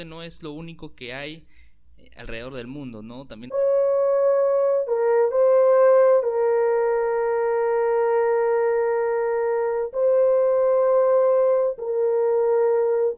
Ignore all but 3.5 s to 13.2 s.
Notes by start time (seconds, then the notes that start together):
3.50 C#5
4.87 A#4
5.31 C5
6.23 A#4
9.92 C5
11.78 A#4